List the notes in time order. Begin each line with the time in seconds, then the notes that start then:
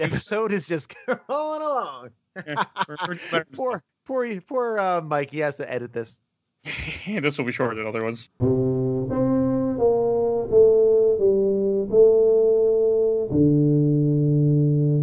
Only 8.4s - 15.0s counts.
8.40 C3
9.10 C4
9.78 A#3
10.50 A3
11.18 G3
11.90 A3
13.31 D3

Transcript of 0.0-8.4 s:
and- episode is just rolling along. Yeah, we're- we're doing better. Poor, poor, poor uh, Mike. He has to edit this. this will be shorter than other ones.